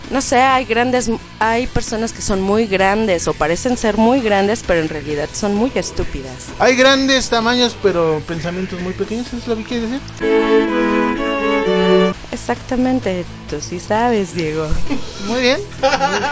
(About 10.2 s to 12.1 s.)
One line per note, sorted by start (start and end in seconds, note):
10.20 10.67 A3
10.20 10.67 C#4
10.20 11.38 E4
10.20 10.67 A4
10.67 11.15 G#3
10.67 11.15 B3
10.67 11.15 B4
11.15 11.38 A3
11.15 11.63 C#4
11.15 11.64 C#5
11.38 11.62 G#3
11.38 12.11 A4
11.63 12.12 F#3
11.63 12.11 F#4
11.63 12.12 D5